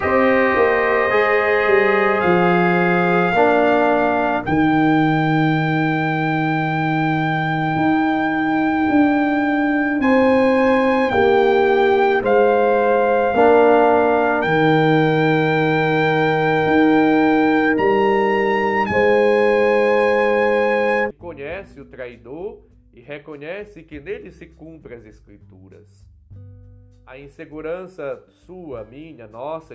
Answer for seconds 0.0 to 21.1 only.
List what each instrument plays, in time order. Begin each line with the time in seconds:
0.00 tuba C4, trombone G4, horn C5, trumpet D#5
0.55 tuba A#3
1.10 tuba G#3, trombone G#4
1.66 tuba G3
2.20 tuba F3, trumpet F5
3.32 tuba A#3, trombone D4, horn A#4
4.42 tuba D#3, trombone D#4, trumpet G5
7.76 tuba D#4
8.89 tuba D4
9.99 tuba C4, horn C5, trumpet G#5
11.10 tuba A#3, horn G4, trumpet G5
12.22 tuba G#3, horn C5, trumpet F5
13.34 tuba A#3, trombone D4, horn A#4
14.41 tuba D#3, trombone D#4, trumpet G5
16.66 tuba D#4
17.77 tuba G3, trumpet A#5
18.86 tuba G#3, trumpet G#5
18.92 horn C5